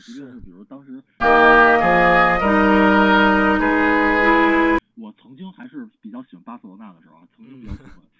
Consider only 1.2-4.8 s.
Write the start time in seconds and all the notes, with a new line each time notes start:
1.20 D#3 A#3 G4 D#5
1.79 F3 G#4
2.40 G3 D#4 A#4
3.59 G#3 G#4 B4
4.21 E4